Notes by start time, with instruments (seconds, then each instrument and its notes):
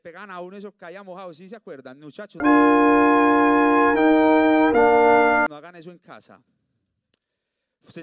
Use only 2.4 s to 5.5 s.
2.40 tuba D4, trombone F4, horn A#4, trumpet G#5
3.94 tuba D#4, trombone D#4, trumpet G5
4.72 tuba A#3, trombone D4, trumpet F5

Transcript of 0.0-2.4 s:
pegan a uno eso caía mojado, ¿sí se acuerdan? Muchachos,